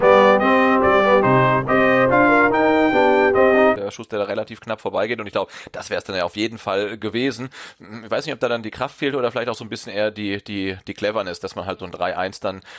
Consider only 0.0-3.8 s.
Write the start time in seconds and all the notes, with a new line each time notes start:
0.00 G3 B3 G4 D5
0.39 C4 D#5
0.82 G3 D5
1.04 B3
1.21 C3 D#4 C5
1.66 C4 G4 C5 D#5
2.09 D4 F4 F5
2.28 A#4
2.50 D#4 G5
2.92 B3 D4 G4
3.32 C4 D#5
3.55 D#4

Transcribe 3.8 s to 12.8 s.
der Schuss, der da relativ knapp vorbeigeht und ich glaube, das wäre es dann ja auf jeden Fall gewesen. Ich weiß nicht, ob da dann die Kraft fehlt oder vielleicht auch so ein bisschen eher die die die Cleverness, dass man halt so ein 3-1 dann